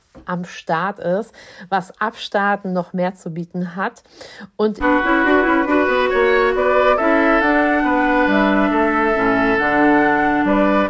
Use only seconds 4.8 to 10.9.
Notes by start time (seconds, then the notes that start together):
4.80 B3 D4 F#4 B4
5.03 C#4 E4
5.24 D4 F#4
5.42 C#4 E4
5.66 D4 F#4 B4
5.87 B3
6.09 A#3 C#5
6.54 B3 B4 D5
6.96 C#4 E4 A4 E5
7.41 D4 F#5
7.83 B3 B4
8.26 G3 E5
8.70 A3 A4
9.14 A2 C#4
9.58 D3 D4 F#5
10.44 G3 B4 D5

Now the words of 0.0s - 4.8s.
am Start ist, was Abstarten noch mehr zu bieten hat und